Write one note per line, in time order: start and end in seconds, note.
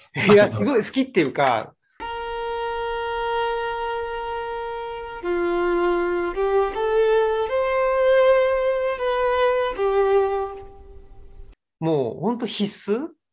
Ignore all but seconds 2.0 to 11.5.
2.00 5.22 A#4
5.22 6.34 F4
6.34 6.72 G4
6.74 7.49 A4
7.49 8.98 C5
8.98 9.74 B4
9.76 10.52 G4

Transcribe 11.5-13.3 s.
もう本当必須？